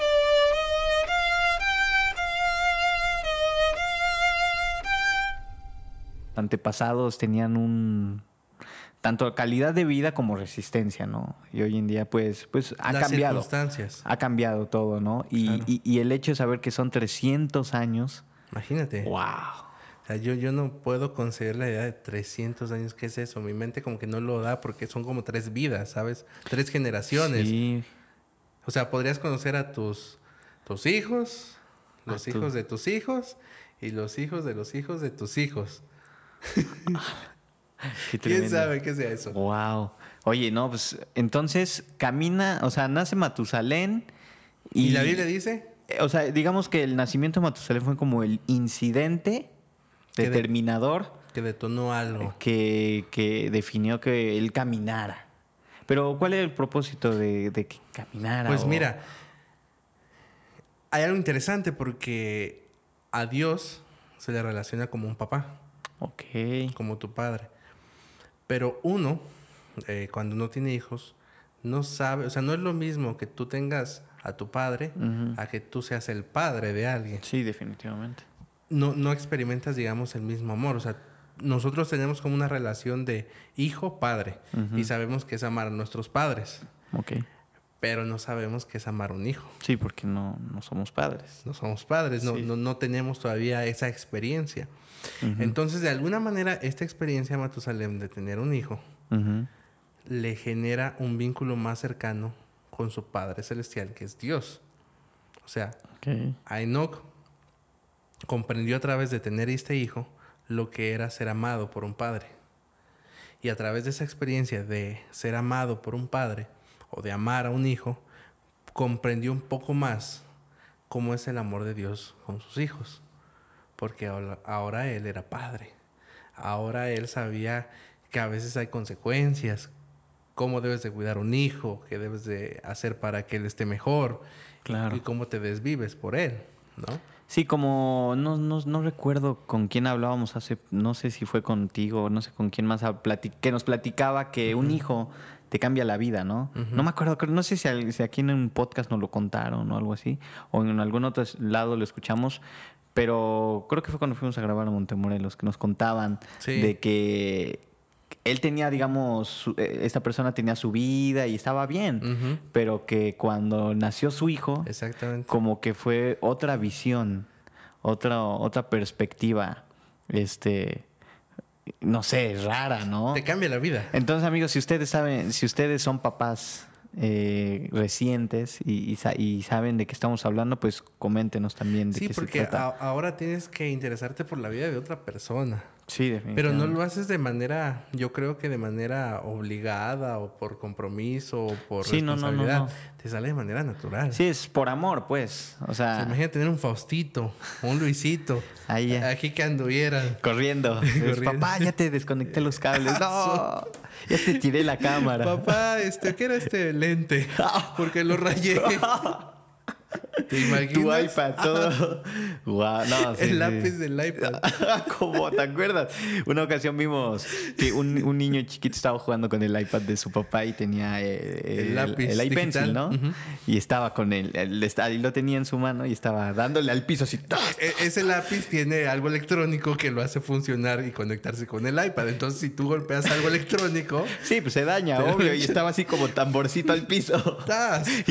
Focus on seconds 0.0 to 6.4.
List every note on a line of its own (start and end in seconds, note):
0.00 0.53 D5
0.53 1.06 D#5
1.07 1.59 F5
1.59 2.13 G5
2.16 3.23 F5
3.23 3.75 D#5
3.75 4.83 F5
4.83 5.36 G5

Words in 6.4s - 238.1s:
antepasados tenían un tanto calidad de vida como resistencia, ¿no? Y hoy en día, pues, pues ha Las cambiado. Circunstancias. Ha cambiado todo, ¿no? Y, y, el hecho de saber que son 300 años. Imagínate. ¡Wow! yo, yo no puedo concebir la idea de 300 años. ¿Qué es eso? Mi mente como que no lo da porque son como tres vidas, ¿sabes? Tres generaciones. Sí. O sea, podrías conocer a tus, tus hijos, los hijos de tus hijos y los hijos de los hijos de tus hijos. ¿Quién sabe qué sea eso? Wow. Oye, no, pues entonces camina, o sea, nace Matusalén. ¿Y, ¿Y la Biblia dice? O sea, digamos que el nacimiento de Matusalén fue como el incidente determinador. que detonó algo. Que, que, definió que él caminara. Pero, ¿cuál era el propósito de, que caminara? Pues mira, hay algo interesante porque a Dios se le relaciona como un papá. Ok. Como tu padre. Pero uno, eh, cuando no tiene hijos, no sabe, o sea, no es lo mismo que tú tengas a tu padre a que tú seas el padre de alguien. Sí, definitivamente no, no experimentas, digamos, el mismo amor. O sea, nosotros tenemos como una relación de hijo-padre y sabemos que es amar a nuestros padres. Ok. Pero no sabemos que es amar un hijo. Sí, porque no, no somos padres. No somos padres, no, no, tenemos todavía esa experiencia. Entonces, de alguna manera, esta experiencia de Matusalem de tener un hijo le genera un vínculo más cercano con su Padre Celestial, que es Dios. O sea, a Enoch comprendió a través de tener este hijo lo que era ser amado por un padre. Y a través de esa experiencia de ser amado por un padre o de amar a un hijo, comprendió un poco más cómo es el amor de Dios con sus hijos. Porque ahora él era padre. Ahora él sabía que a veces hay consecuencias, cómo debes de cuidar un hijo, qué debes de hacer para que él esté mejor claro. y cómo te desvives por él, ¿no? Sí, como no, no, no, recuerdo con quién hablábamos hace, no sé si fue contigo, no sé con quién más, que nos platicaba que un hijo te cambia la vida, ¿no? No me acuerdo, no sé si, aquí en un podcast nos lo contaron o algo así, o en algún otro lado lo escuchamos, pero creo que fue cuando fuimos a grabar a Montemorelos, que nos contaban de que él tenía, digamos, eh, esta persona tenía su vida y estaba bien, pero que cuando nació su hijo, Exactamente. como que fue otra visión, otra, otra perspectiva, este, no sé, rara, ¿no? Te cambia la vida. Entonces, amigos, si ustedes saben, si ustedes son papás eh, recientes y, saben de qué estamos hablando, pues coméntenos también de sí, qué se trata. porque ahora tienes que interesarte por la vida de otra persona. Sí, definitivamente. Pero no lo haces de manera, yo creo que de manera obligada o por compromiso o por sí, responsabilidad. No, no, Te sale de manera natural. Sí, es por amor, pues. O sea, imagina tener un Faustito, un Luisito. Ahí Aquí que anduvieran. Corriendo. Papá, ya te desconecté los cables. No. ya te tiré la cámara. Papá, este, ¿qué era este lente? Porque lo rayé. ¿Te imaginas? Tu iPad, todo. wow, no, el lápiz del iPad. ¿Cómo? ¿Te acuerdas? Una ocasión vimos que un, un, niño chiquito estaba jugando con el iPad de su papá y tenía eh, el, lápiz. El iPencil, ¿no? Y estaba con él. y lo tenía en su mano y estaba dándole al piso así. E, ese lápiz tiene algo electrónico que lo hace funcionar y conectarse con el iPad. Entonces, si tú golpeas algo electrónico. Sí, pues se daña, obvio. Y estaba así como tamborcito al piso. Y